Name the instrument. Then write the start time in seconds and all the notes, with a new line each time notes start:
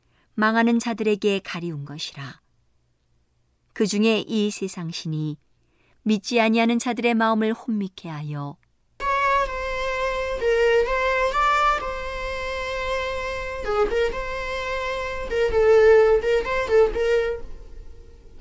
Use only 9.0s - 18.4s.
viola
9.00 C#5
9.46 C5
10.40 A#4
10.86 C5
11.32 D5
11.81 C5
13.64 G#4
13.90 A#4
14.12 C5
15.30 A#4
15.51 A4
16.22 A#4
16.45 C5
16.68 A4
16.94 A#4